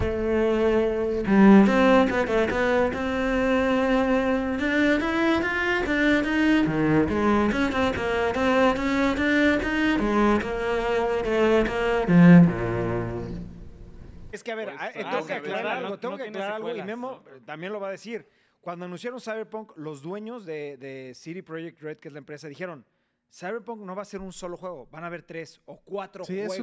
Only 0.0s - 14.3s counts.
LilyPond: \new Staff \with { instrumentName = "cello" } { \time 4/4 \tempo 4 = 144 a2. g4 | c'4 b8 a8 b4 c'4~ | c'2. d'4 | e'4 f'4 d'4 dis'4 |
dis4 gis4 cis'8 c'8 ais4 | c'4 cis'4 d'4 dis'4 | gis4 ais2 a4 | ais4 f4 ais,2 | }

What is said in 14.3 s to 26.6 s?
es que a ver, Pues, ah, ah, tengo que aclarar no- algo, tengo no que aclarar algo y Memo ¿no? también lo va a decir. Cuando anunciaron Cyberpunk, los dueños de, de City Project Red, que es la empresa, dijeron, Cyberpunk no va a ser un solo juego, van a haber tres o cuatro Sí, es juegos.